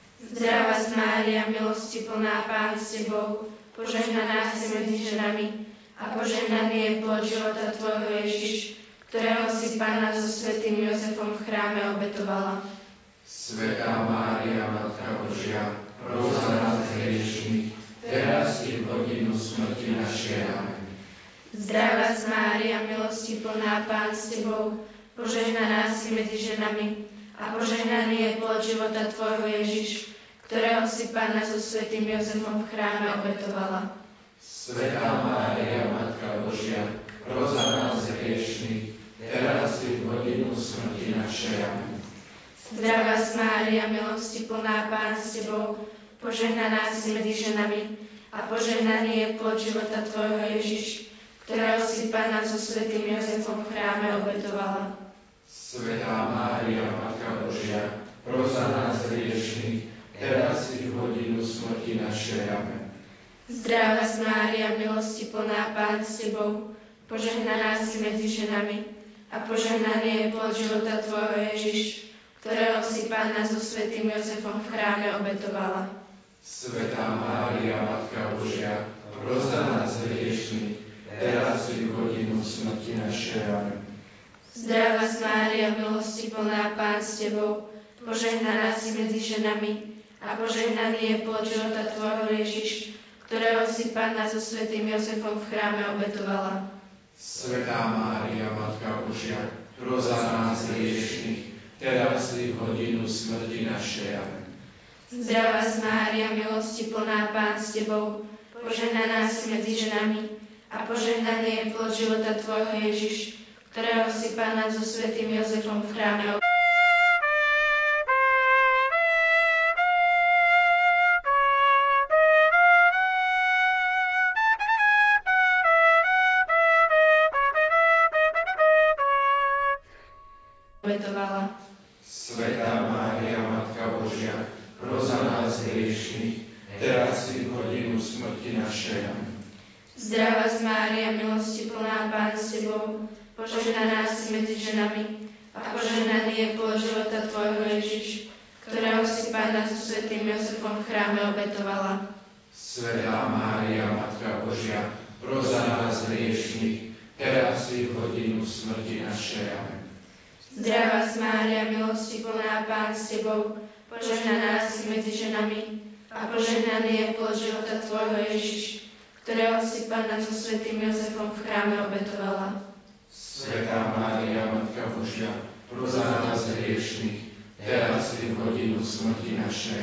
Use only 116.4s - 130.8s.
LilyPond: \new Staff \with { instrumentName = "trumpet" } { \time 4/4 \tempo 4 = 143 f''2 d''2 | c''2 e''2 | f''2.~ f''8 cis''8~ | cis''4. dis''4 f''4 fis''8~ |
fis''2. a''8 gis''16 a''16 | gis''4 fis''4 e''4 fis''4 | e''4 dis''4 cis''8 dis''8 e''4 | dis''8 e''16 fis''16 dis''4 cis''2 | }